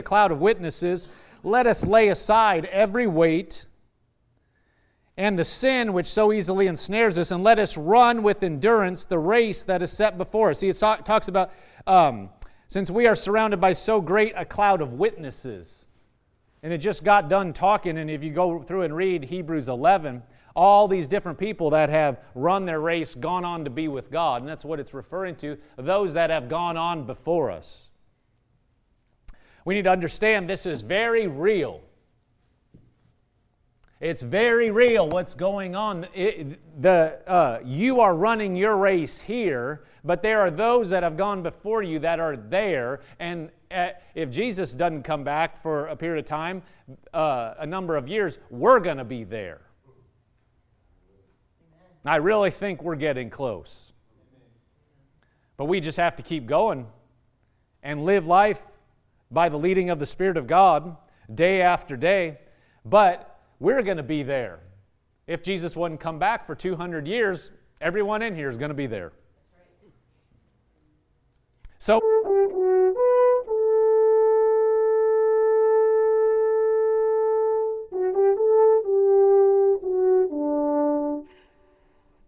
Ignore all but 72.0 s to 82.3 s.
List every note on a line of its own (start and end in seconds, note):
72.00 72.24 A4
72.25 72.49 G4
72.52 72.94 F#4
72.94 73.42 B4
73.47 77.91 A4
77.92 78.14 F#4
78.14 78.36 G4
78.36 78.84 A4
78.84 79.80 G4
79.82 80.30 F#4
80.30 81.26 D4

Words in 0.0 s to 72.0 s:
cloud of witnesses, let us lay aside every weight and the sin which so easily ensnares us, and let us run with endurance the race that is set before us. See, it talks about um, since we are surrounded by so great a cloud of witnesses. And it just got done talking, and if you go through and read Hebrews 11, all these different people that have run their race, gone on to be with God, and that's what it's referring to those that have gone on before us. We need to understand this is very real. It's very real what's going on. It, the, uh, you are running your race here, but there are those that have gone before you that are there. And uh, if Jesus doesn't come back for a period of time, uh, a number of years, we're going to be there. I really think we're getting close. But we just have to keep going and live life by the leading of the Spirit of God day after day. But we're going to be there. If Jesus wouldn't come back for 200 years, everyone in here is going to be there. So